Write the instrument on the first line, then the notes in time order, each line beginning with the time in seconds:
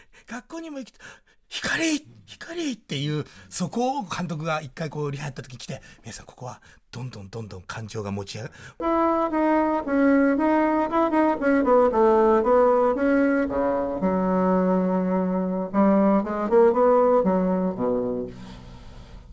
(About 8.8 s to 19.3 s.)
bassoon
8.80 E4
9.30 D#4
9.86 C#4
10.37 D#4
10.90 E4
11.10 D#4
11.40 C#4
11.63 B3
11.92 A3
12.43 B3
12.95 C#4
13.48 C#3
14.00 F#3
15.72 G3
16.23 G#3
16.49 A#3
16.72 B3
17.23 F#3
17.74 B2